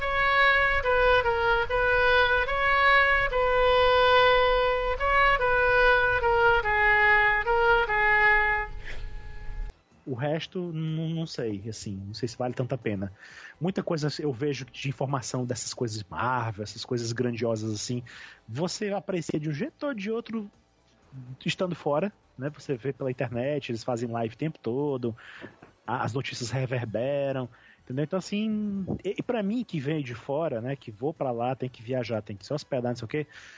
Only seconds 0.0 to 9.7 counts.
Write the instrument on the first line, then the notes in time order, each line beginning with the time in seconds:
oboe
0.00 C#5
0.83 B4
1.24 A#4
1.69 B4
2.46 C#5
3.31 B4
4.99 C#5
5.39 B4
6.21 A#4
6.63 G#4
7.45 A#4
7.87 G#4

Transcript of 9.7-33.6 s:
O resto, não, não sei, assim, não sei se vale tanta pena. Muita coisa eu vejo de informação dessas coisas Marvel, essas coisas grandiosas assim, você aprecia de um jeito ou de outro estando fora, né? Você vê pela internet, eles fazem live o tempo todo, as notícias reverberam, entendeu? Então assim, e, para mim que veio de fora, né, que vou pra lá, tem que viajar, tem que se hospedar, não sei o quê,